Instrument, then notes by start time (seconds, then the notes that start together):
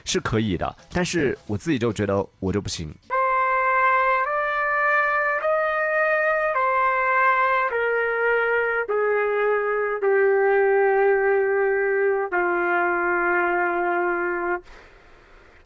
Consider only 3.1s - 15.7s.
trumpet
3.10 C5
4.25 D5
5.41 D#5
6.55 C5
7.71 A#4
8.88 G#4
10.01 G4
12.32 F4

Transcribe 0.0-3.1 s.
是可以的，但是我自己就觉得我就不行。